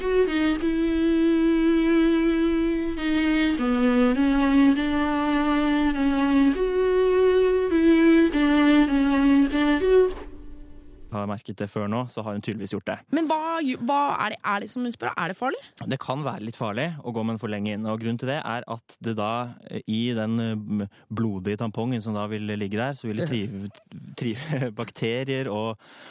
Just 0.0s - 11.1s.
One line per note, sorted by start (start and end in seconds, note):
0.00 0.27 F#4
0.27 0.57 D#4
0.61 2.97 E4
2.97 3.56 D#4
3.58 4.15 B3
4.15 4.75 C#4
4.75 5.94 D4
5.94 6.53 C#4
6.55 7.70 F#4
7.70 8.30 E4
8.33 8.88 D4
8.88 9.47 C#4
9.51 9.80 D4
9.80 10.10 F#4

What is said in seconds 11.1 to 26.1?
har merket det før nå. Så har hun tydeligvis gjort det. Men hva, hva er, det, er det som hun spør, er det farlig? Det kan være litt farlig å gå med den for lenge inn. og Grunnen til det er at det da, i den eh, blodige tampongen som da vil ligge der, så vil det trive, trive bakterier og,